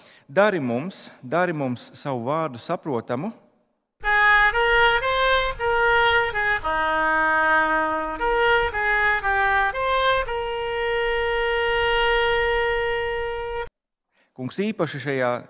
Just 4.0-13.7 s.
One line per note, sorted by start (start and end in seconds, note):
4.03 4.52 G#4
4.52 5.01 A#4
5.01 5.53 C5
5.59 6.33 A#4
6.33 6.59 G#4
6.63 8.19 D#4
8.19 8.71 A#4
8.72 9.22 G#4
9.22 9.73 G4
9.73 10.25 C5
10.26 13.65 A#4